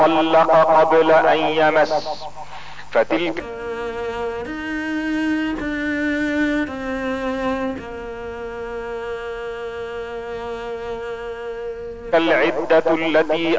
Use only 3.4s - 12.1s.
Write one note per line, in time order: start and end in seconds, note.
3.40 4.45 A#3
4.45 5.54 D#4
5.59 6.67 D4
6.67 7.76 C4
7.78 12.12 A#3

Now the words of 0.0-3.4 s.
طلق قبل أن يمس. فتلك